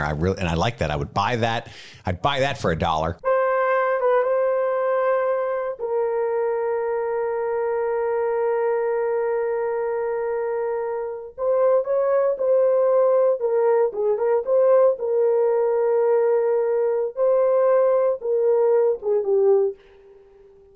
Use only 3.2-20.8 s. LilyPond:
\new Staff \with { instrumentName = "horn" } { \time 4/4 \tempo 4 = 116 c''4. b'8 c''2~ | c''4 ais'2.~ | ais'1~ | ais'2.~ ais'8. c''16~ |
c''8. cis''4 c''2 ais'16~ | ais'8. gis'8 ais'8 c''4 ais'4~ ais'16~ | ais'2. c''4~ | c''4 ais'4. gis'8 g'4 | }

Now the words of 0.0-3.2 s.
I really, and I like that. I would buy that. I'd buy that for a dollar.